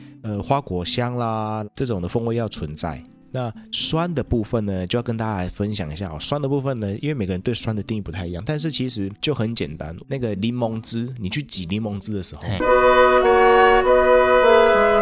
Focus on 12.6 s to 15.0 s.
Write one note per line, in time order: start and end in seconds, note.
12.60 13.22 B3
12.60 14.44 F#4
12.60 13.20 B4
12.60 13.21 D#5
13.21 13.82 A#3
13.21 13.84 C#5
13.21 13.81 F#5
13.82 14.41 B3
13.82 15.02 B4
13.82 14.44 D#5
14.41 14.71 A#3
14.41 15.02 G#4
14.41 15.02 E5
14.73 15.02 G#3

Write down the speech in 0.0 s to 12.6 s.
呃花果香啦这种的风味要存在。那酸的部分呢，就要跟大家来分享一下哦。酸的部分呢，因为每个人对酸的定义不太一样，但是其实就很简单。那个柠檬汁，你去挤柠檬汁的时候，